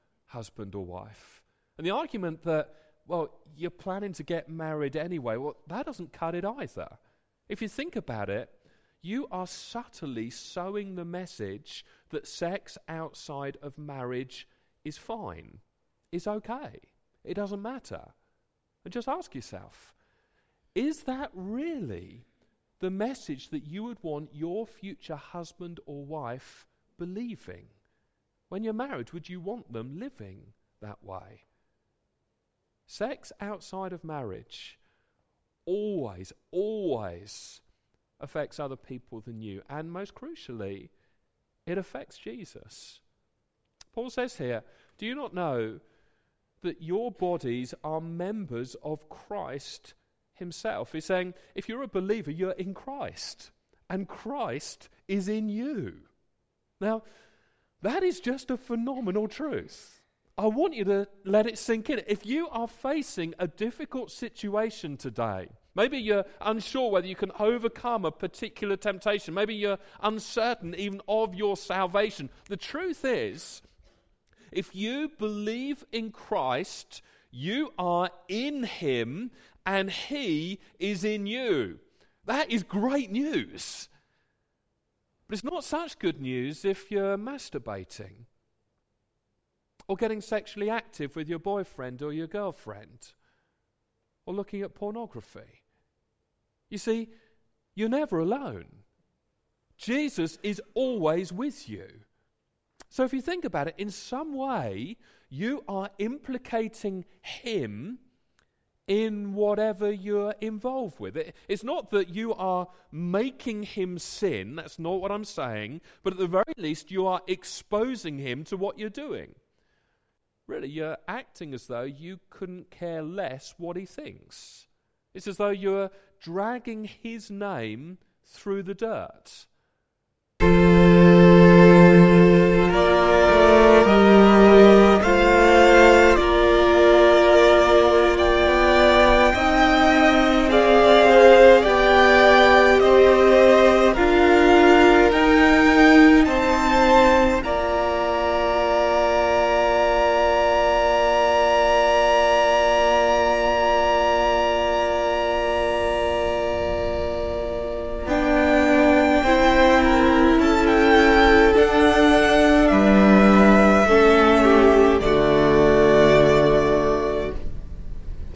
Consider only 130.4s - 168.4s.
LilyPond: <<
  \new Staff \with { instrumentName = "violin" } { \time 4/4 \tempo 4 = 52 c''2 d''4 dis''4 | f''4 d''4.~ d''16 g''4~ g''16~ | g''8. f''4 g''4 dis''4 f''16~ | f''8. g''4 a''4 ais''4~ ais''16~ |
ais''1~ | ais''1 | g''2 a''16 g''8. fis''4 | e''2 d''2 | }
  \new Staff \with { instrumentName = "violin" } { \time 4/4 a'2 ais'2 | c''4 ais'4.~ ais'16 d''4 dis''16~ | dis''8. d''8 c''8 d''4 c''4 ais'16~ | ais'4.~ ais'16 c''4 d''4~ d''16~ |
d''1~ | d''1~ | d''4 c''8 ais'8 a'2 | b'4 a'8 g'8 fis'2 | }
  \new Staff \with { instrumentName = "viola" } { \time 4/4 f'2. g'4 | f'2.~ f'8. dis'16~ | dis'8. gis'4 g'2 f'16~ | f'8. dis'2 f'4~ f'16~ |
f'1~ | f'1 | d'4 e'2 d'4~ | d'4 cis'4 a2 | }
  \new Staff \with { instrumentName = "cello" } { \time 4/4 f2 ais8 a8 g4 | a4 ais2 b8. c'16~ | c'4.~ c'16 b4 c'4 d'16~ | d'8. dis'4 c'4 ais4~ ais16~ |
ais1~ | ais1 | b4 c'4 cis'4 d'4 | g4 a4 d2 | }
>>